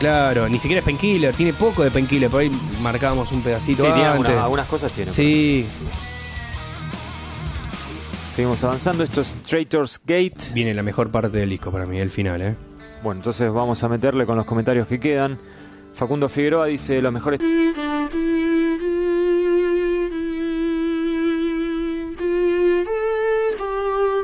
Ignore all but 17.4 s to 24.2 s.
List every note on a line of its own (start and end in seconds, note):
17.40 17.74 E4
17.74 18.08 D4
18.13 18.79 E4
18.79 20.11 F4
20.11 22.15 E4
22.19 22.85 F4
22.85 23.54 A4
23.58 24.24 G4